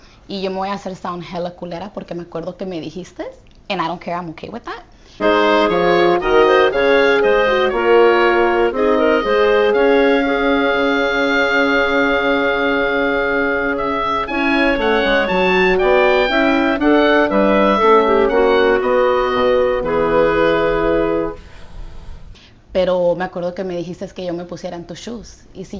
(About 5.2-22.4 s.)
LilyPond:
<<
  \new Staff \with { instrumentName = "oboe" } { \time 4/4 \tempo 4 = 119 c''4 cis''4 dis''4 f''4 | dis''4 cis''2 dis''4~ | dis''4 f''2.~ | f''1~ |
f''4 e''4 gis''4 fis''4 | a''4 g''2 fis''4 | e''2 fis''4 dis''4~ | dis''4 b'2. | }
  \new Staff \with { instrumentName = "clarinet" } { \time 4/4 gis'2 ais'8 c''8 cis''4 | c''4 ais'2 gis'8 ais'8 | c''4 cis''4 gis'2~ | gis'1~ |
gis'2 cis''2~ | cis''4 d''4 e''4 a'4 | b'4 a'8 g'8 fis'2~ | fis'4 gis'2. | }
  \new Staff \with { instrumentName = "horn" } { \time 4/4 dis'4 f'4 fis'4 gis'4~ | gis'8 fis'8 f'2 dis'4 | gis'2 cis'2~ | cis'1~ |
cis'2 e'4 cis'4 | fis'2 e'4 d'4~ | d'4 cis'2 b4~ | b2 e'2 | }
  \new Staff \with { instrumentName = "bassoon" } { \time 4/4 gis4 f4 dis4 cis4 | gis4 ais2 c'4 | gis4 cis'2 cis4~ | cis1~ |
cis2 cis'4 a8 gis8 | fis4 b4 cis'4 d'4 | g4 a4 ais4 b4 | b,4 e2. | }
>>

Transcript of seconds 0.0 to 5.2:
y yo me voy a hacer sound hella culera porque me acuerdo que me dijiste, and I don't care, I'm okay with that,